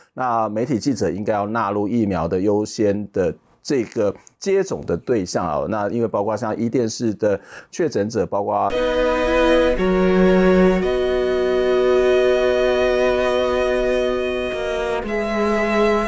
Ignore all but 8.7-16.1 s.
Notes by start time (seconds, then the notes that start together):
8.70 B3 D#4 B4 D#5
9.25 E4
9.75 F#3 F#4 A#4 C#5
10.81 B3 B4 D#5
14.52 A#3
15.03 G#3 G#4 E5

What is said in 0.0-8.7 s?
那媒体记者应该要纳入疫苗的优先的这个。接种的对象啊，那因为包括像伊电视的确诊者，包括